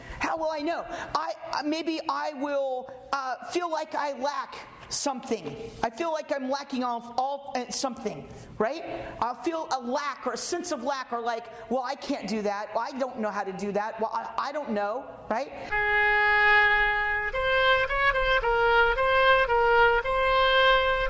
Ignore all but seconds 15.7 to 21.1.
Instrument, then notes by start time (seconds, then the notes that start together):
oboe
15.70 G#4
17.33 C5
17.88 C#5
18.13 C5
18.42 A#4
18.96 C5
19.47 A#4
20.04 C5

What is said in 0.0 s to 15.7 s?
how will I know? I maybe I will uh, feel like I lack something. I feel like I'm lacking all, all uh, something, right? I'll feel a lack or a sense of lack or like, well, I can't do that. Well, I don't know how to do that. Well, I, I don't know, right?